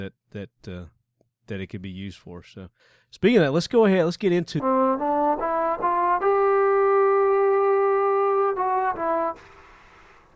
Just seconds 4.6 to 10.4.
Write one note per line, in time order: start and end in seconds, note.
4.60 4.98 C4
4.98 5.38 D4
5.39 5.79 E4
5.81 6.21 F4
6.21 8.55 G4
8.55 8.95 F#4
8.95 9.35 E4